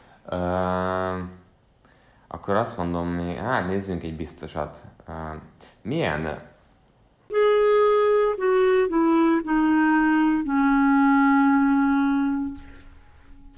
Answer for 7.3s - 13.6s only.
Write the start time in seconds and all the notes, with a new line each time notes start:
7.30 G#4
8.37 F#4
8.88 E4
9.43 D#4
10.43 C#4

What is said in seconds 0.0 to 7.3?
Uh, akkor azt mondom még, hát nézzünk egy biztosat. Uh, milyen?